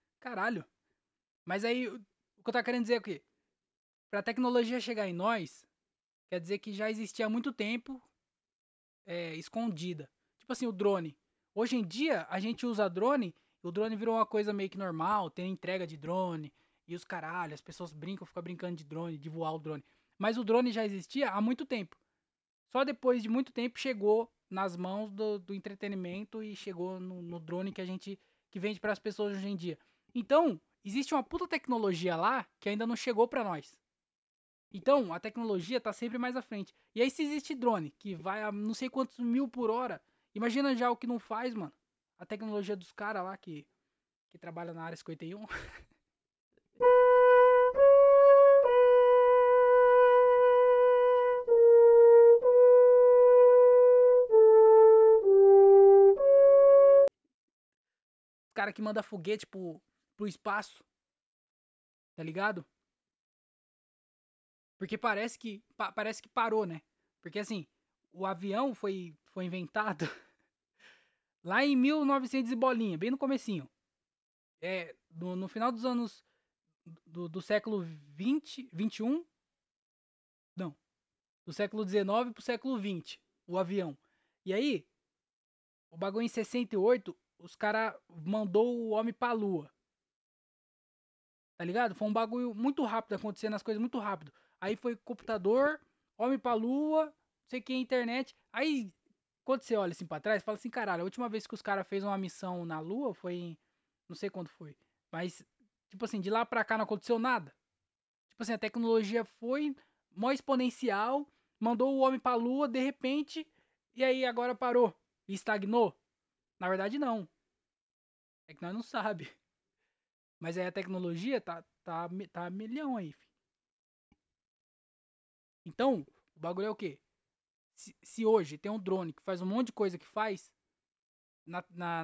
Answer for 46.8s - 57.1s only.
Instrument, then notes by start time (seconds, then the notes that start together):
horn
46.80 B4
47.74 C#5
48.63 B4
51.47 A#4
52.42 B4
54.29 A4
55.22 G4
56.17 C#5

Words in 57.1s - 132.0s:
Os caras que manda foguete pro, pro espaço. Tá ligado? Porque parece que pa, parece que parou, né? Porque assim, o avião foi foi inventado lá em 1900 e bolinha, bem no comecinho é, no, no final dos anos do, do século 20, 21, não, do século 19 pro século 20, o avião. E aí, o bagulho em 68, os cara mandou o homem pra lua. Tá ligado? Foi um bagulho muito rápido, acontecendo as coisas muito rápido. Aí foi computador, homem pra lua, não sei que, internet. Aí, quando você olha assim pra trás, fala assim, caralho, a última vez que os caras fez uma missão na lua foi em não sei quando foi. Mas, tipo assim, de lá pra cá não aconteceu nada. Tipo assim, a tecnologia foi mó exponencial, mandou o homem pra lua, de repente, e aí agora parou. E estagnou. Na verdade, não. É que nós não sabe. Mas aí a tecnologia tá, tá, tá milhão aí. Então, o bagulho é o quê? Se, se, hoje tem um drone que faz um monte de coisa que faz na, na,